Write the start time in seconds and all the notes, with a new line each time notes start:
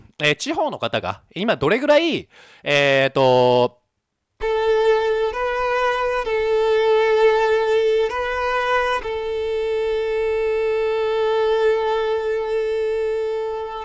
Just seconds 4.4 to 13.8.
4.41 A4
5.32 B4
6.25 A4
8.09 B4
9.02 A4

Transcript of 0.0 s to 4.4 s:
えー、地方の方が今どれぐらい、えっ、ー、と、